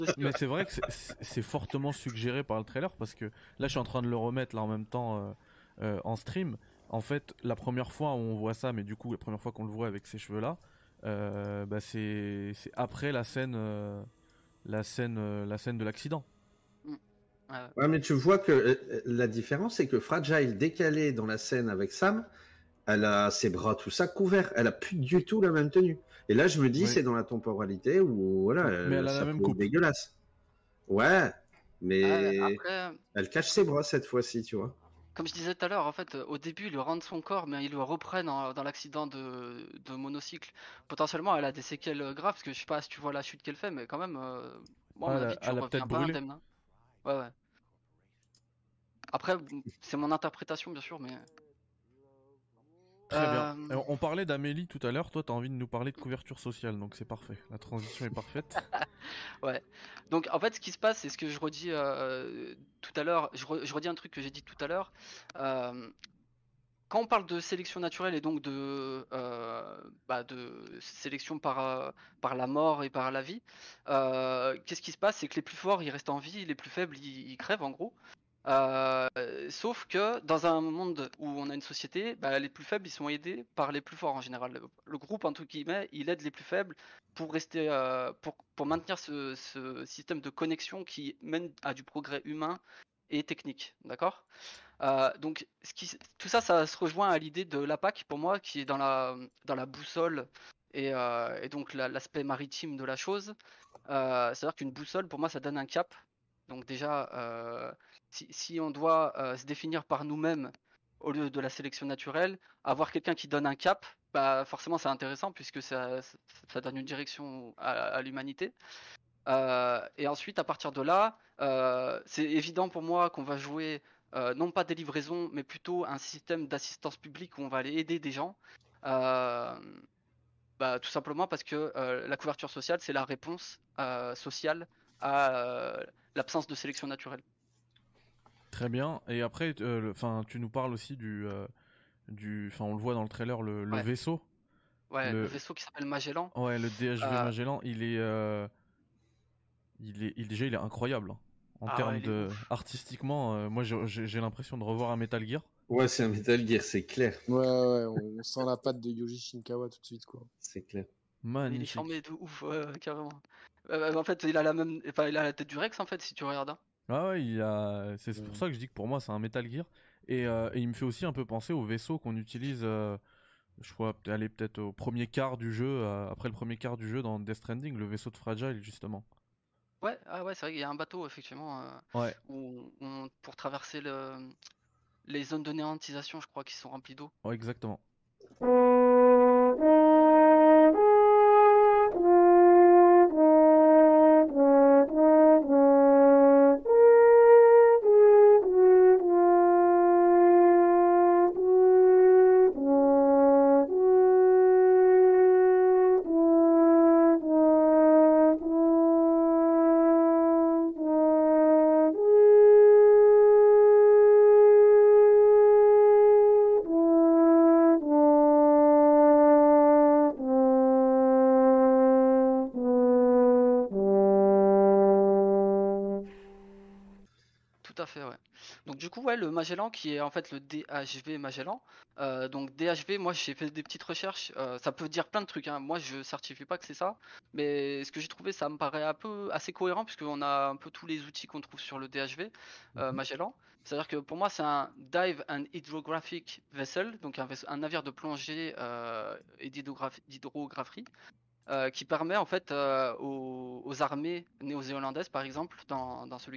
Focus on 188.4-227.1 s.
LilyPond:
\new Staff \with { instrumentName = "horn" } { \time 4/4 \tempo 4 = 51 b4 dis'4 gis'4 f'4 | dis'4 cis'8 dis'8 cis'4 ais'4 | gis'8 fis'8 f'2 fis'4 | cis'4 fis'2 e'4 |
dis'4 e'2 dis'4 | gis'1 | e'4 d'2 c'4~ | c'4 b4 g2 | }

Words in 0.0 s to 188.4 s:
c'est vrai que c'est- fortement suggéré par le trailer parce que là je suis en train de le remettre là en même temps euh, euh, en stream. En fait, la première fois où on voit ça, mais du coup la première fois qu'on le voit avec ces cheveux là, euh, bah c'est c'est après la scène, euh, la scène, euh, la scène de l'accident. Ouais. Ouais, mais tu vois que la différence, c'est que Fragile, décalée dans la scène avec Sam, elle a ses bras, tout ça couvert. Elle a plus du tout la même tenue. Et là, je me dis, Oui. c'est dans la temporalité où, voilà, Mais elle a ça la même coupe. dégueulasse. Ouais, mais Ah, après, elle cache ses bras cette fois-ci, tu vois. Comme je disais tout à l'heure, en fait, au début, ils lui rendent son corps, mais ils le reprennent en- dans l'accident de, de monocycle. Potentiellement, elle a des séquelles graves, parce que je sais pas si tu vois la chute qu'elle fait, mais quand même, euh, moi, à Ah, mon avis, tu reviens pas brûlé. indemne. hein. Ouais, ouais. Après, c'est mon interprétation, bien sûr, mais. Très bien. Euh, Alors, on parlait d'Amélie tout à l'heure. Toi, t'as envie de nous parler de couverture sociale, donc c'est parfait. La transition est parfaite. Donc en fait, ce qui se passe, c'est ce que je redis euh, tout à l'heure. Je, re- je redis un truc que j'ai dit tout à l'heure. Euh, quand on parle de sélection naturelle et donc de, euh, bah, de sélection par, euh, par la mort et par la vie, euh, qu'est-ce qui se passe? C'est que les plus forts, ils restent en vie, les plus faibles, ils, ils crèvent en gros. Euh, sauf que dans un monde où on a une société, bah, les plus faibles, sont aidés par les plus forts en général. Le, groupe, en tout guillemets, il aide les plus faibles pour rester, euh, pour, maintenir ce, système de connexion qui mène à du progrès humain et technique, d'accord? Euh, Donc, tout ça, ça se rejoint à l'idée de l'APAC pour moi, qui est dans la, la boussole et, donc la- l'aspect maritime de la chose. C'est-à-dire qu'une boussole, pour moi, ça donne un cap. Donc déjà, euh, si, on doit euh, se définir par nous-mêmes au lieu de la sélection naturelle, avoir quelqu'un qui donne un cap, bah forcément c'est intéressant puisque ça, donne une direction à, l'humanité. Euh, et ensuite, à partir de là, c'est évident pour moi qu'on va jouer non pas des livraisons, mais plutôt un système d'assistance publique où on va aller aider des gens. Bah, tout simplement parce que la couverture sociale, c'est la réponse sociale à euh, l'absence de sélection naturelle. Très bien. Et après, euh, enfin, tu nous parles aussi du, euh, du, enfin, on le voit dans le trailer, le, le Ouais. vaisseau. Ouais, Le- le, vaisseau qui s'appelle Magellan. Ouais, le DHV Euh, Magellan, il est, euh, il est, il, déjà, il est incroyable. hein. En Ah termes ouais, il est de, ouf. artistiquement, euh, moi, j'ai- l'impression de revoir un Metal Gear. Ouais, c'est un Metal Gear, c'est clair. Ouais, ouais, on, on sent la patte de Yoji Shinkawa tout de suite, quoi. C'est clair. Il est charmé de ouf, ouais, carrément. Euh, en fait, il a la même, enfin, il a la tête du Rex en fait, si tu regardes. hein. Ah ouais, il a... c'est pour ça que je dis que pour moi c'est un Metal Gear. Et, euh, et il me fait aussi un peu penser au vaisseau qu'on utilise, euh, je crois, aller peut-être au premier quart du jeu, euh, après le premier quart du jeu dans Death Stranding, le vaisseau de Fragile justement. Ouais, ah ouais, c'est vrai qu'il y a un bateau effectivement euh, Ouais. où on- pour traverser le, les zones de néantisation, je crois, qui sont remplies d'eau. Ouais, exactement.